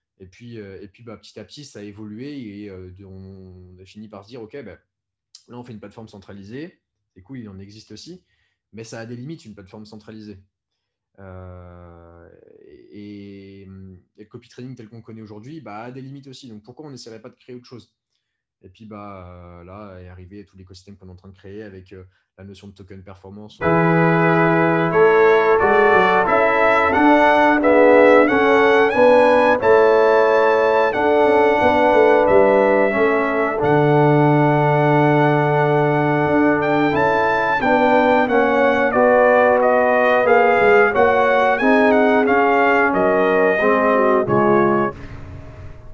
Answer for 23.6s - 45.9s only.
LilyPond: <<
  \new Staff \with { instrumentName = "trumpet" } { \time 4/4 \tempo 4 = 90 b'2 cis''4 d''4 | e''4 fis''4 e''4 fis''4 | gis''4 a''2 fis''4~ | fis''4 e''2 fis''4~ |
fis''2.~ fis''8 g''8 | a''4 g''4 fis''4 d''4 | dis''4 f''4 fis''4 gis''8 fis''8 | f''4 dis''2 cis''4 | }
  \new Staff \with { instrumentName = "horn" } { \time 4/4 gis'2 a'2~ | a'2 gis'4 a'4 | b'4 cis''2 a'4 | b'2 a'2~ |
a'1~ | a'4 b'4 cis''4 b'4~ | b'2 cis''4 gis'4~ | gis'4 ais'4 gis'8 fis'8 f'4 | }
  \new Staff \with { instrumentName = "trombone" } { \time 4/4 e'2. fis'4 | e'4 d'4 b4 cis'4 | d'4 e'2 d'4~ | d'2 cis'4 d'4~ |
d'1 | e'4 d'4 cis'4 fis'4~ | fis'4 gis'4 fis'4 dis'4 | cis'2 c'4 gis4 | }
  \new Staff \with { instrumentName = "tuba" } { \time 4/4 e2 a4 gis8 fis8 | cis'4 d'2 cis'4 | b4 a2 d'8 cis'8 | b8 a8 g4 a4 d4~ |
d2. d'4 | cis'4 b4 ais4 b4~ | b4 ais8 gis8 ais4 c'4 | cis'4 fis4 gis4 cis4 | }
>>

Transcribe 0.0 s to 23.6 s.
Et puis, euh, et puis bah, petit à petit, ça a évolué et on a fini par se dire Ok, bah, là, on fait une plateforme centralisée. C'est cool, il en existe aussi, mais ça a des limites, une plateforme centralisée. Euh, et, le copy training tel qu'on connaît aujourd'hui bah, a des limites aussi. Donc pourquoi on n'essaierait pas de créer autre chose? Et puis bah, là est arrivé tout l'écosystème qu'on est en train de créer avec euh, la notion de token performance.